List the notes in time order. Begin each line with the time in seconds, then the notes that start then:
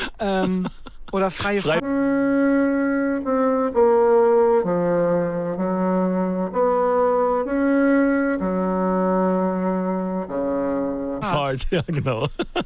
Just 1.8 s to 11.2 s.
1.80 C#4
3.24 C4
3.73 A#3
4.63 F3
5.57 F#3
6.52 B3
7.45 C#4
8.39 F#3
10.27 C#3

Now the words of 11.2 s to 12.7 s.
Freifahrt, ja genau.